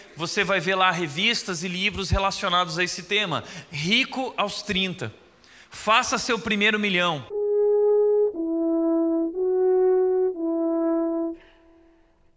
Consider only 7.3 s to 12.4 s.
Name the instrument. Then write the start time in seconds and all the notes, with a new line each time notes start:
horn
7.30 G#4
8.34 E4
9.33 F#4
10.34 E4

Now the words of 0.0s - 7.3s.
você vai ver lá revistas e livros relacionados a esse tema. Rico aos 30. Faça seu primeiro milhão.